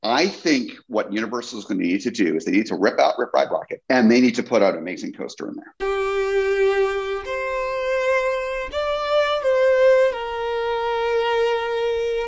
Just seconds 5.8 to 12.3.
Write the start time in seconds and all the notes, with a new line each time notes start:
5.80 G4
7.25 C5
8.72 D5
9.42 C5
10.12 A#4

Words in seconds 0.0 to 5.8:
I think what Universal is going to need to do is they need to rip out Rip Ride Rockit and they need to put out an amazing coaster in there.